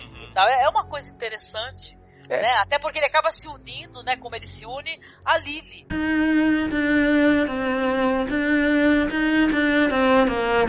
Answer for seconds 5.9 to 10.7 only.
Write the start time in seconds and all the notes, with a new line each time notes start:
5.90 D#4
6.70 D4
7.47 C4
8.29 D4
9.10 D#4
9.52 D4
9.90 C4
10.27 A#3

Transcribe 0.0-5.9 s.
e tal, é é uma coisa interessante. É. Né? Até porque ele acaba se unindo, né? Como ele se une a Lily.